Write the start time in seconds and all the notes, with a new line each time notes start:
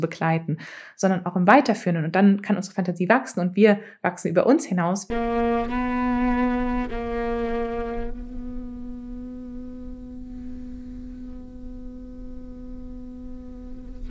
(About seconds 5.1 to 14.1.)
5.10 A#3
5.69 B3
6.90 A#3
8.11 B3